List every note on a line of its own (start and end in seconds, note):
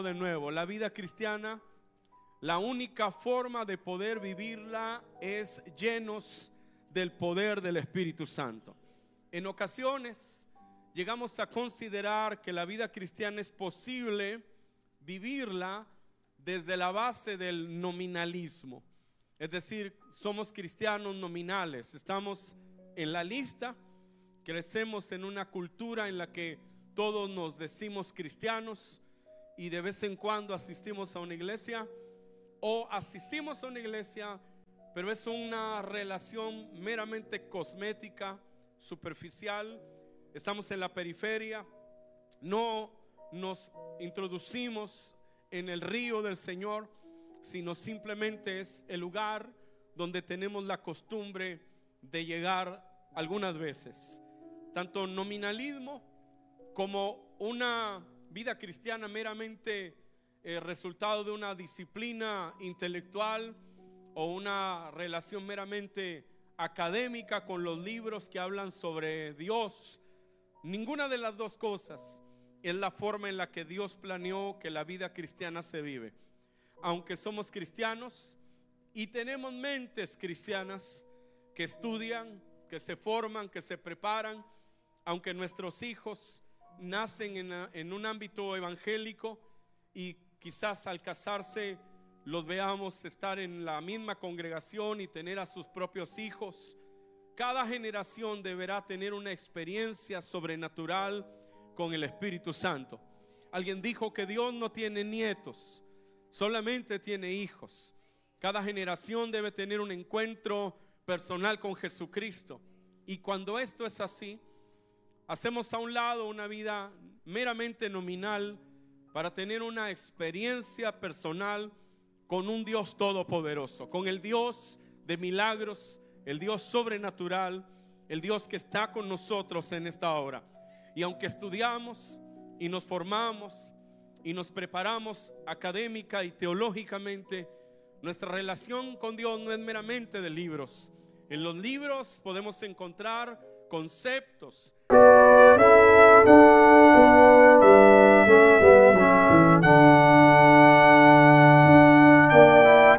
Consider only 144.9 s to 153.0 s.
144.90 145.56 B3
144.90 145.58 F#4
144.90 145.57 B4
144.90 145.58 D5
145.56 146.23 C#4
145.56 146.25 E4
145.56 146.92 A4
145.56 146.25 E5
146.25 148.27 D4
146.25 146.93 D4
146.25 147.60 F#5
146.93 147.62 B3
146.93 148.27 B4
147.60 148.26 G3
147.60 149.61 E5
148.26 148.60 A3
148.26 148.60 C#4
148.26 152.30 A4
148.60 148.94 G3
148.60 148.94 B3
148.94 149.27 F#3
148.94 149.63 C#4
149.29 149.63 E3
149.61 151.65 D3
149.61 152.64 D4
149.61 152.29 F#5
151.65 152.32 D4
152.29 152.98 A#3
152.29 152.97 D5
152.29 152.97 G5
152.64 152.98 E4